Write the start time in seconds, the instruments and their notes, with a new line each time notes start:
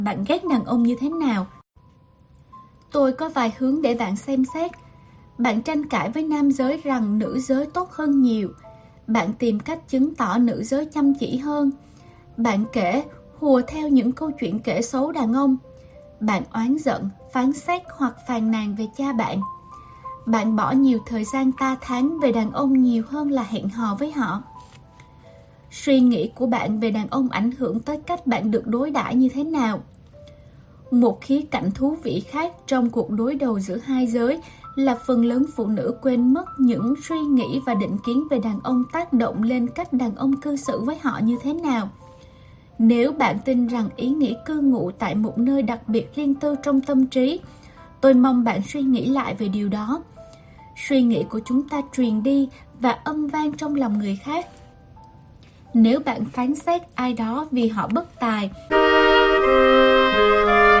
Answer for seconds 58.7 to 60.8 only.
58.70 bassoon D#4, clarinet G4, oboe A#4, flute D#5
59.42 bassoon C4, oboe C5
60.11 bassoon G#3, clarinet G#4
60.46 oboe D5, flute F5